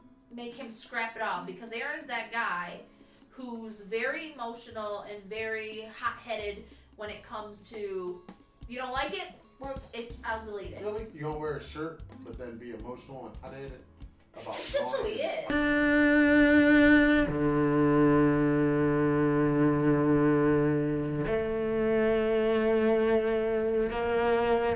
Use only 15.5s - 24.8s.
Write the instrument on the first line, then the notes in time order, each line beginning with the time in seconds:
cello
15.50 D4
17.28 D3
21.26 A3
23.90 A#3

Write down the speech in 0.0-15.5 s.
make him scrap it off because Aaron's that guy who's very emotional and very hot-headed when it comes to you don't like it it's I'll delete it. Really? You gonna wear a shirt, but then be emotional and hot-headed about It's just who he is.